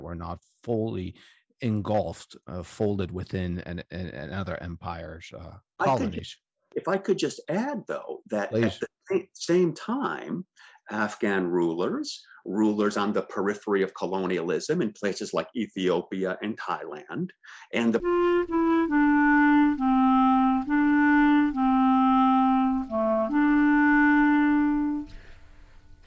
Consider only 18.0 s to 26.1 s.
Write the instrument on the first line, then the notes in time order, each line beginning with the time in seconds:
clarinet
18.00 F4
18.48 E4
18.87 D4
19.76 C4
20.65 D4
21.52 C4
22.87 A3
23.29 D4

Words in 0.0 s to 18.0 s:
were not fully engulfed, uh, folded within an, an, another empire's uh, colonies. I could, if I could just add, though, that Please. at the same time, Afghan rulers, rulers on the periphery of colonialism in places like Ethiopia and Thailand, and the